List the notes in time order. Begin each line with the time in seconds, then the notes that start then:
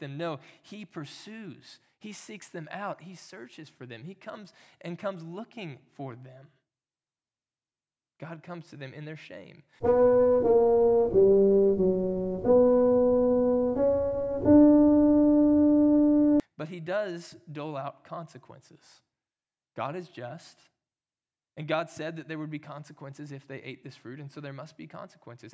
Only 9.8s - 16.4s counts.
9.83 B3
10.43 A#3
11.12 G3
11.77 F#3
12.44 B3
13.75 C#4
14.44 D4